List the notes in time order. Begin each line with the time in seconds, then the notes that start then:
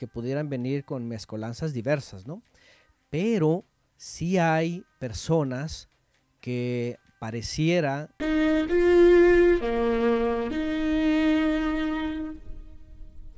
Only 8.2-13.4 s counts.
8.20 D#4
8.69 F4
9.61 A#3
10.50 D#4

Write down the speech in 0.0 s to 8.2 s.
que pudieran venir con mezcolanzas diversas, ¿no? Pero sí hay personas que pareciera